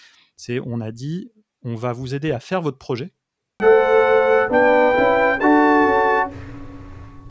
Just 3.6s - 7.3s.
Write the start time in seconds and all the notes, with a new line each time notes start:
3.60 A3 A4 C5 F#5
4.48 B3 D4 B4 G5
4.93 C#4 E4
5.37 D4 F#4 A4 A5
5.85 C#4